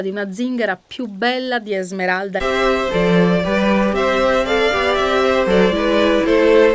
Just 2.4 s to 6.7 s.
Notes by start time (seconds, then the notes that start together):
2.40 C4 G4 C5 E5
2.90 F3 A4 D5
3.43 G3 G4 B4
3.92 C4 C5 E5
4.44 A4 D5 F5
4.71 B3 G4
4.94 C4 E5
5.23 C5
5.46 F#3 A4 D5
5.69 G#3 E4
5.75 B4
6.25 A3 A4 C5